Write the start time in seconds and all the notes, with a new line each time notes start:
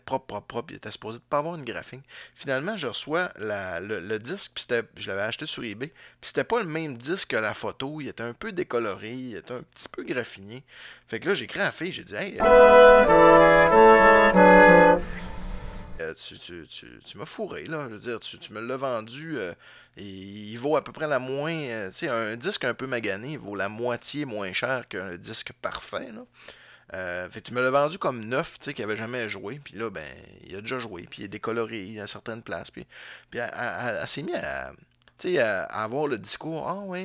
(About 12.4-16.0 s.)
12.40 G#3 B3 B4 E5
13.03 E3 E4 A4 D5
13.39 G#4
13.70 A3 A4 C#5
13.99 G#3
14.32 F#3 D4 G#4 B4
14.66 F3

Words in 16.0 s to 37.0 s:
euh, tu, tu, tu, tu m'as fourré, là, je dire, tu, tu me l'as vendu, euh, et il vaut à peu près la moins, euh, tu sais, un disque un peu magané, il vaut la moitié moins cher qu'un disque parfait, là. Euh, fait tu me l'as vendu comme neuf, tu sais, qui avait jamais joué. Puis là, ben, il a déjà joué. Puis il est décoloré à certaines places. Puis, puis elle, s'est mise à, avoir le discours. Ah oui,